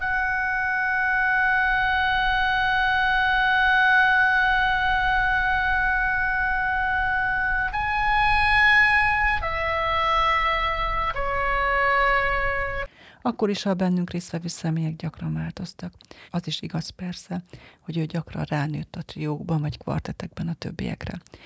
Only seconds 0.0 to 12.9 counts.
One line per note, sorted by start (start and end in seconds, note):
0.00 7.71 F#5
7.72 9.41 G#5
9.41 11.13 E5
11.14 12.86 C#5